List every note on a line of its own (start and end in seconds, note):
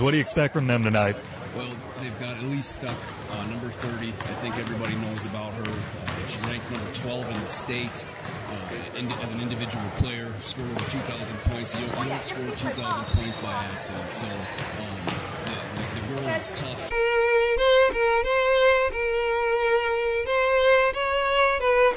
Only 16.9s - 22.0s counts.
16.90 17.57 A#4
17.57 17.91 C5
17.92 18.23 A#4
18.23 18.90 C5
18.91 20.25 A#4
20.25 20.93 C5
20.93 21.59 C#5
21.59 21.93 B4